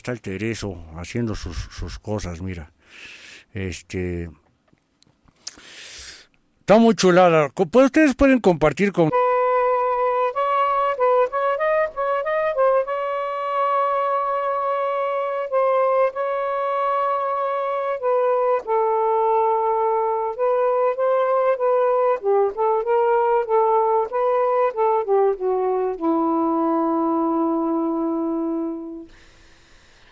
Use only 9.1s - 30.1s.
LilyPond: \new Staff \with { instrumentName = "saxophone" } { \time 4/4 \tempo 4 = 96 b'2 cis''4 b'8 cis''8 | dis''8 cis''8 dis''8 c''8 cis''2~ | cis''2~ cis''16 c''4 cis''8.~ | cis''2~ cis''16 b'4 a'8.~ |
a'2 b'4 c''4 | b'4 g'8 a'8 ais'4 a'4 | b'4 a'8 g'8 fis'4 e'4~ | e'1 | }